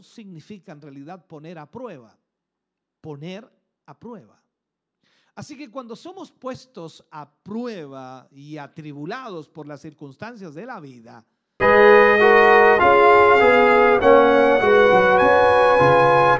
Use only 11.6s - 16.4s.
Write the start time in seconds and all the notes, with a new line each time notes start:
11.60 G#3 G#4 B4 D#5
12.19 F#4 A#4
12.78 C#4 F4 G#4 F5
13.39 B3 G#4
14.00 A#3 C#4 C#5 F#5
14.60 G#3 F#4 B4
14.91 F#3
15.18 C#4 G#5
15.79 C#3 F4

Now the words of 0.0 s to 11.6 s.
significa en realidad poner a prueba, poner a prueba. Así que cuando somos puestos a prueba y atribulados por las circunstancias de la vida,